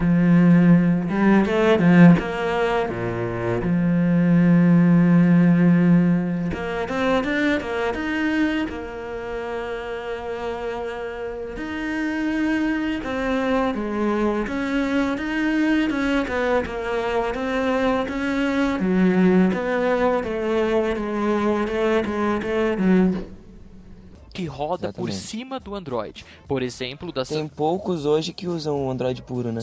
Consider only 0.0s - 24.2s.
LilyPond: \new Staff \with { instrumentName = "cello" } { \time 4/4 \tempo 4 = 83 f4. g8 a8 f8 ais4 | ais,4 f2.~ | f4 ais8 c'8 d'8 ais8 dis'4 | ais1 |
dis'2 c'4 gis4 | cis'4 dis'4 cis'8 b8 ais4 | c'4 cis'4 fis4 b4 | a4 gis4 a8 gis8 a8 fis8 | }